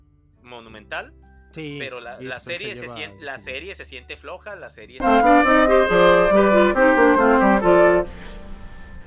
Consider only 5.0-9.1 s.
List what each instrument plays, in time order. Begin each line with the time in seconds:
5.00 bassoon A3, clarinet C4, oboe C5, flute F5
5.21 bassoon B3, clarinet D4, oboe D5
5.43 bassoon C4, clarinet D#4, flute D#5
5.67 clarinet G4, oboe C5
5.86 bassoon F3, clarinet G#4, flute D5
6.29 bassoon G3, clarinet G4, oboe B4
6.52 clarinet F4
6.73 bassoon C4, clarinet D#4, oboe G4, flute C5
6.95 bassoon A#3, clarinet D4
7.16 bassoon A3, clarinet C4, oboe F4
7.39 bassoon G3, oboe G4
7.60 bassoon F3, clarinet F4, oboe A4, flute D5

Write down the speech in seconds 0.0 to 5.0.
monumental. sí, pero la, la serie se, lleva- siente, la serie se siente floja, la serie